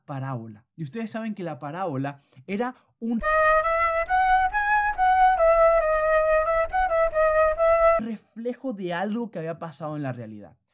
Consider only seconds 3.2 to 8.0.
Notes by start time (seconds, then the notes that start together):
3.21 D#5
3.62 E5
4.07 F#5
4.51 G#5
4.96 F#5
5.37 E5
5.80 D#5
6.45 E5
6.71 F#5
6.88 E5
7.12 D#5
7.57 E5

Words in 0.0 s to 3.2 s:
parábola. Y ustedes saben que la parábola era un